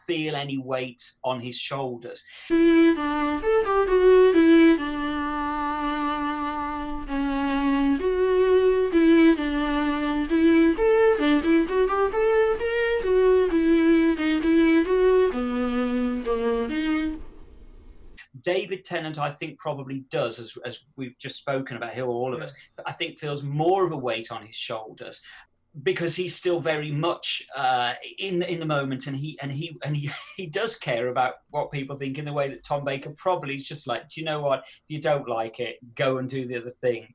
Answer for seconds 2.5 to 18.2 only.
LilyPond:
\new Staff \with { instrumentName = "viola" } { \time 4/4 \tempo 4 = 131 e'4 d'4 a'8 g'8 fis'4 | e'4 d'2.~ | d'2 cis'2 | fis'2 e'4 d'4~ |
d'4 e'4 a'4 d'8 e'8 | fis'8 g'8 a'4 ais'4 fis'4 | e'4. dis'8 e'4 fis'4 | b2 ais4 dis'4 | }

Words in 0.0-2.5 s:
feel any weight on his shoulders.